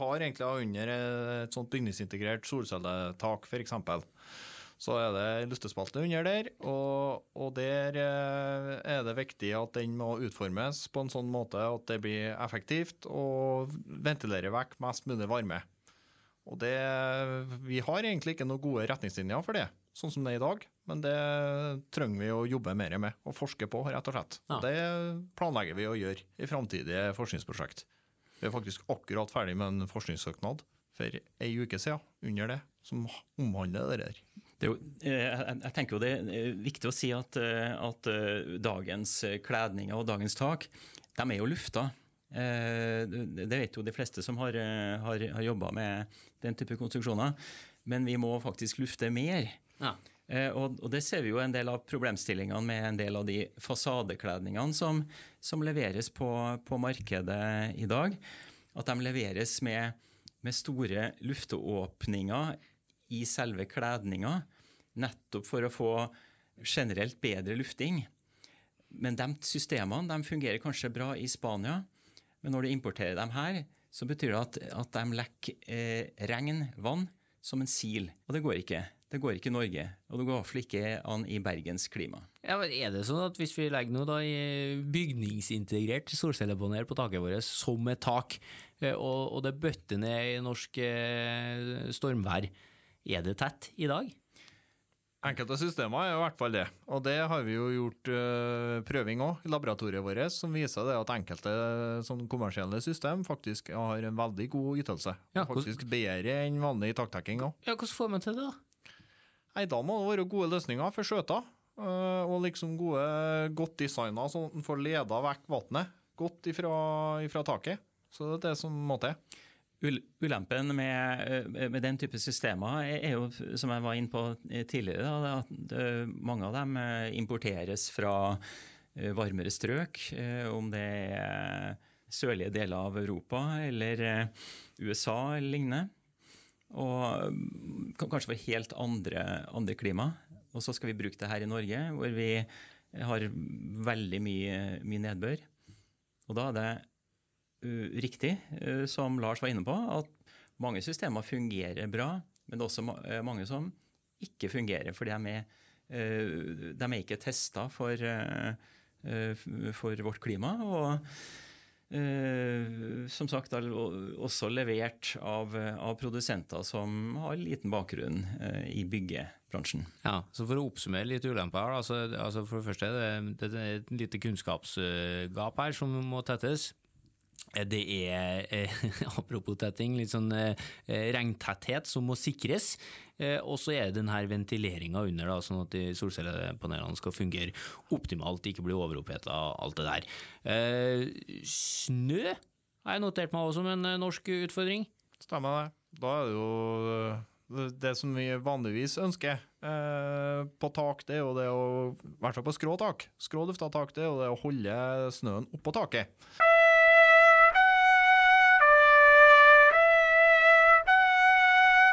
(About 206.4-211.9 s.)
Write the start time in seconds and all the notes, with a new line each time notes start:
206.40 E5
207.54 F#5
208.60 D5
209.71 E5
210.86 F#5